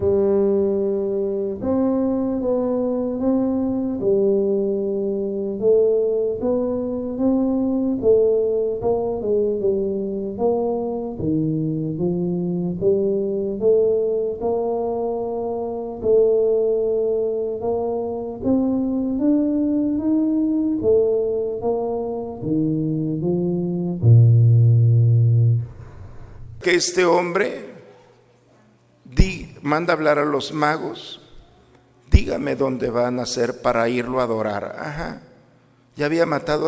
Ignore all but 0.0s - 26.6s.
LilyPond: \new Staff \with { instrumentName = "tuba" } { \time 4/4 \tempo 4 = 75 g2 c'4 b4 | c'4 g2 a4 | b4 c'4 a4 ais8 gis8 | g4 ais4 dis4 f4 |
g4 a4 ais2 | a2 ais4 c'4 | d'4 dis'4 a4 ais4 | dis4 f4 ais,2 | }